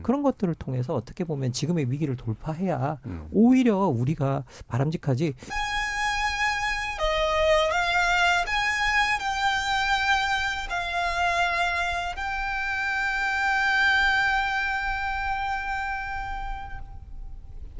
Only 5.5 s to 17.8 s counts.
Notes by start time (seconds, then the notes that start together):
5.50 G#5
6.98 D#5
7.71 F5
8.46 G#5
9.19 G5
10.70 F5
12.15 G5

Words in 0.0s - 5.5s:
그런 것들을 통해서 어떻게 보면 지금의 위기를 돌파해야 음. 오히려 우리가 바람직하지